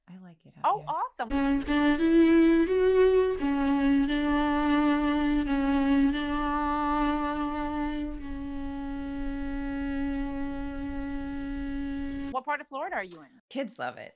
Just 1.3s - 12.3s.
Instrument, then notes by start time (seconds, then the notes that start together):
viola
1.30 C#4
1.67 D4
1.98 E4
2.67 F#4
3.40 C#4
4.08 D4
5.46 C#4
6.12 D4
8.19 C#4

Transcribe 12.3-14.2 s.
What part of Florida are you in? Kids love it.